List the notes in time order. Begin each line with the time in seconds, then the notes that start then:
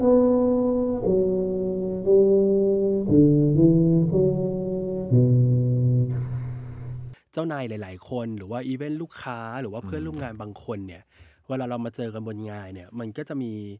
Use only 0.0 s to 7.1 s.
0.00 B3
1.05 F#3
2.04 G3
3.08 D3
3.55 E3
4.11 F#3
5.10 B2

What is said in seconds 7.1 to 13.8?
เจ้านายหลาย ๆ คนหรือว่าอีเวนต์ลูกค้าหรือว่าเพื่อนร่วมงานบางคนเนี่ยเวลาเรามาเจอกันบนงานเนี่ย มันก็จะมี